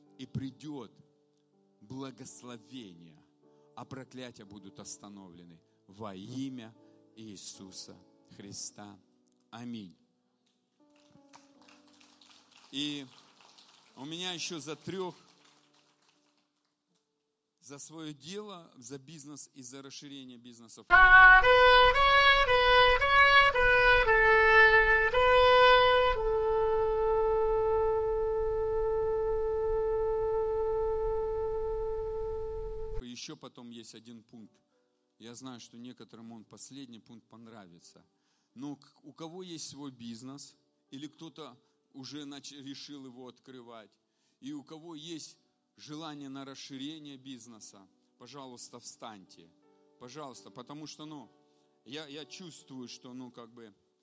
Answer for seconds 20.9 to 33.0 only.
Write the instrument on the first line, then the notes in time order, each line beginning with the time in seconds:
oboe
20.90 F#4
21.42 B4
21.94 C#5
22.46 B4
23.00 C#5
23.54 B4
24.06 A4
25.12 B4
26.15 A4